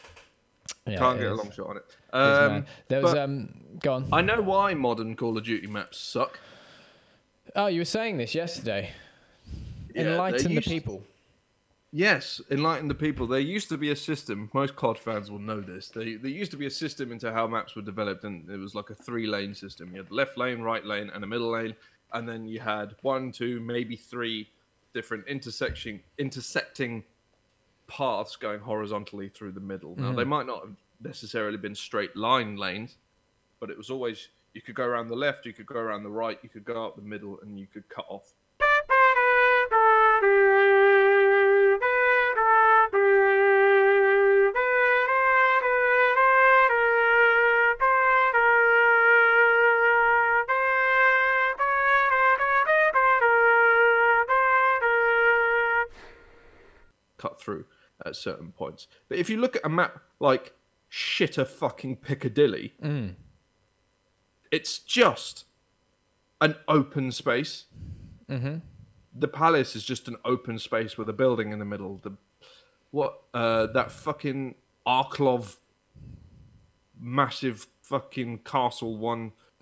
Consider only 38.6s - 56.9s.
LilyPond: \new Staff \with { instrumentName = "trumpet" } { \time 4/4 \tempo 4 = 111 d''8 c''8 b'4 a'4 g'4~ | g'2 b'4 a'4 | g'2. b'4 | c''4 b'4 c''4 ais'4~ |
ais'4 c''4 ais'2~ | ais'2 c''2 | cis''4 c''8 cis''8 dis''8 c''8 ais'4~ | ais'4 c''4 ais'2 | }